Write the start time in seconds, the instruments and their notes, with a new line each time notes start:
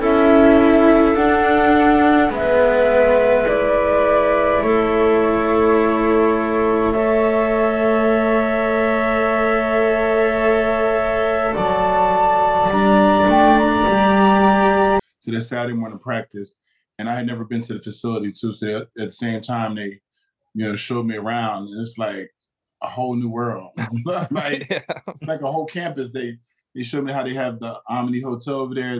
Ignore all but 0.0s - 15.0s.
0.00 double bass C#4, cello E4, clarinet A4, flute E5
1.14 cello D4, double bass D4, flute F#5
2.29 double bass G#3, cello B3, clarinet B4, flute E5
3.47 cello E4, flute D5
4.61 double bass A3, clarinet A4, flute C#5
6.92 cello A4, clarinet C#5, flute E5
11.54 double bass F#3, clarinet D5, flute A5
12.68 double bass G3, cello D4, flute A#5
13.27 double bass A3, flute G5
13.58 flute A#5
13.86 double bass G3, cello G4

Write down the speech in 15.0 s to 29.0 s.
to this Saturday morning practice, and I had never been to the facility too. So at the same time, they you know showed me around, and it's like a whole new world, like yeah. like a whole campus. They they showed me how they have the Omni Hotel over there.